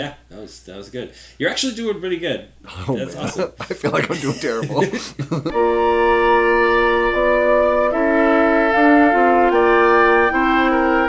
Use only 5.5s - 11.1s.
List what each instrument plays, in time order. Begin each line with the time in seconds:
5.50 bassoon A#3, clarinet F4, oboe D5, flute A#5
7.12 bassoon B3, flute D5
7.91 bassoon C#4, clarinet E4, oboe A4, flute E5
8.71 clarinet D4, bassoon D4, flute F5
9.11 bassoon C4, clarinet F4
9.50 bassoon A#3, oboe D5, flute G5
10.29 bassoon C4, clarinet E4, oboe C5
10.71 oboe A#4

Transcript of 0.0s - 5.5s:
Yeah, that was that was good. You're actually doing pretty good. Oh, That's man. awesome. I feel like I'm doing terrible.